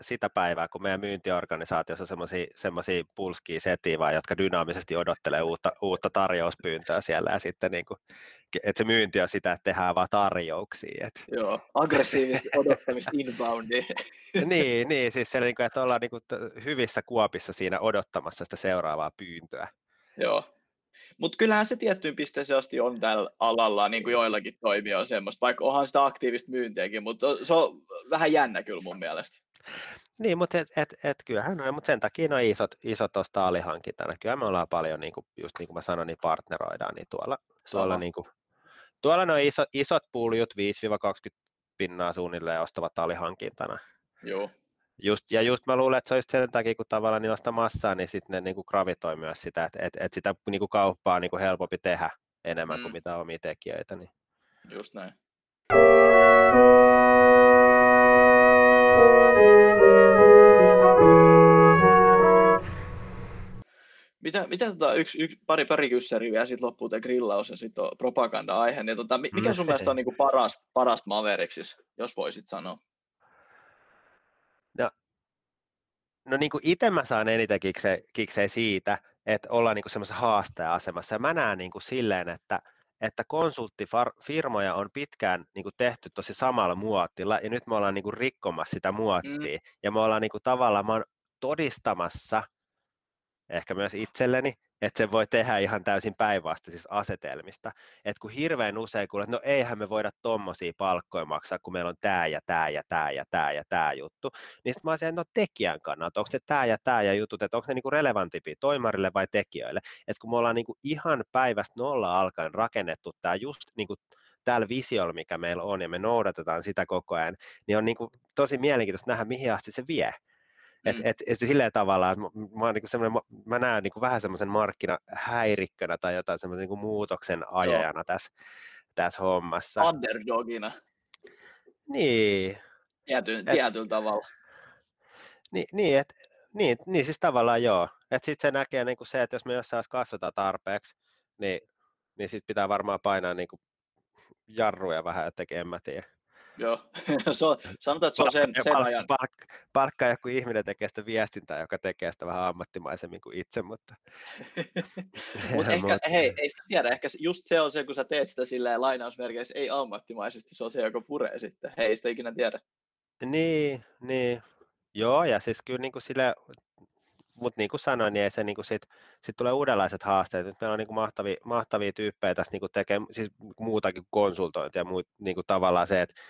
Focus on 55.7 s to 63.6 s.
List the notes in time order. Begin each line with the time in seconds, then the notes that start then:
55.70 A#3 G4 C#5 E5
56.12 F#4
56.51 B3 B4 D#5
58.96 A#3
59.34 G#3 G#4
59.77 G3 A#4 C#5
60.15 G#3 G#4 B4
60.56 F#3
60.81 F#4
60.96 E3 G#4 C#5
61.78 F#3 F#4 A#4
62.20 E4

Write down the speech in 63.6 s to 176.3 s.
Mitä, mitä tota, yksi, yksi, pari, pari kyssäriä ja sitten loppuu tämä grillaus ja sitten propaganda-aihe, niin tota, mikä sun mielestä on niin kuin parasta, parasta Mavericks, jos voisit sanoa? No, no niin kuin itse mä saan eniten kikseen, kikseen siitä, että ollaan niin semmoisessa haastaja-asemassa. Ja mä näen niin kuin silleen, että että konsulttifirmoja on pitkään niin kuin tehty tosi samalla muotilla, ja nyt me ollaan niin kuin rikkomassa sitä muottia, mm. ja me ollaan niin kuin tavallaan, mä todistamassa ehkä myös itselleni, että se voi tehdä ihan täysin päinvastaisista asetelmista. Että kun hirveän usein kuulet, että no eihän me voida tommosia palkkoja maksaa, kun meillä on tämä ja tämä ja tämä ja tämä ja tämä juttu, niin sitten mä olisin, no tekijän kannalta, onko ne tämä ja tämä ja jutut, että onko ne niinku relevantimpia toimarille vai tekijöille. Että kun me ollaan niinku ihan päivästä nolla alkaen rakennettu tämä just niinku tällä visiolla, mikä meillä on, ja me noudatetaan sitä koko ajan, niin on niinku tosi mielenkiintoista nähdä, mihin asti se vie. Et, mm. et, et sillä tavalla, että mä, mä, niin mä näen niin vähän semmoisen markkinahäirikkönä tai jotain semmoisen niin muutoksen ajajana Joo. tässä, tässä hommassa. Underdogina. Niin. Tietyllä, tietyllä tavalla. Niin, niin, et, niin, niin, siis tavallaan joo. Että sitten se näkee niin kuin se, että jos me jossain kasvetaan tarpeeksi, niin, niin sitten pitää varmaan painaa niin kuin jarruja vähän, että en mä tiedä. Joo, se on, sanotaan, että se on sen, sen ajan. Palkka, palkka joku ihminen tekee sitä viestintää, joka tekee sitä vähän ammattimaisemmin kuin itse, mutta... Mut ehkä, hei, ei sitä tiedä, ehkä just se on se, kun sä teet sitä silleen lainausmerkeissä, ei ammattimaisesti, se on se, joka puree sitten. Hei, ei sitä ikinä tiedä. Niin, niin. Joo, ja siis kyllä niin kuin sille mutta niin kuin sanoin, niin ei se niin kuin sit, sit tulee uudenlaiset haasteet. Nyt meillä on niin kuin mahtavia, mahtavia tyyppejä tässä niin kuin tekee siis muutakin konsultointia ja muut, niin kuin tavallaan se, että,